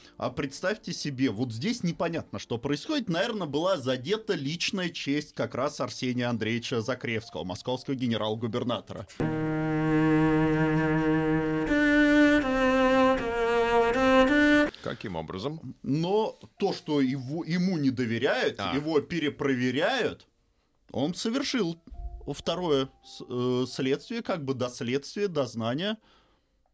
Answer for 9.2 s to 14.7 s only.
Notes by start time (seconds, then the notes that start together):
9.20 D#3
11.67 D4
12.41 C4
13.18 A#3
13.94 C4
14.27 D4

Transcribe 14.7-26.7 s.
Каким образом? Но то, что его, ему не доверяют, А. его перепроверяют, он совершил второе э, следствие, как бы доследствие, дознание,